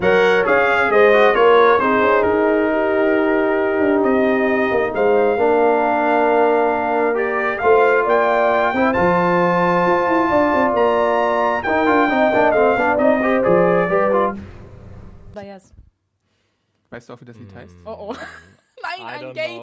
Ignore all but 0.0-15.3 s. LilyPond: <<
  \new Staff \with { instrumentName = "trumpet" } { \time 4/4 \tempo 4 = 134 fis''4 f''4 dis''4 cis''4 | c''4 ais'2.~ | ais'4 dis''2 f''4~ | f''1 |
d''4 f''4 g''2 | a''1 | ais''2 g''2 | f''4 dis''4 d''2 | }
  \new Staff \with { instrumentName = "horn" } { \time 4/4 cis''2 c''4 ais'4 | gis'2 g'2~ | g'2. c''4 | ais'1~ |
ais'4 c''4 d''4. c''8~ | c''2. d''4~ | d''2 ais'4 dis''4~ | dis''8 d''4 c''4. b'4 | }
  \new Staff \with { instrumentName = "trombone" } { \time 4/4 ais'4 gis'4. fis'8 f'4 | dis'1~ | dis'1 | d'1 |
g'4 f'2~ f'8 e'8 | f'1~ | f'2 dis'8 f'8 dis'8 d'8 | c'8 d'8 dis'8 g'8 gis'4 g'8 f'8 | }
  \new Staff \with { instrumentName = "tuba" } { \time 4/4 fis4 cis'4 gis4 ais4 | c'8 cis'8 dis'2.~ | dis'8 d'8 c'4. ais8 gis4 | ais1~ |
ais4 a4 ais4. c'8 | f2 f'8 e'8 d'8 c'8 | ais2 dis'8 d'8 c'8 ais8 | a8 b8 c'4 f4 g4 | }
>>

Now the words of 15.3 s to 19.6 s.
Baez. Weißt du auch, wie das Lied heißt? Oh oh. Nein, I ein don't Gate.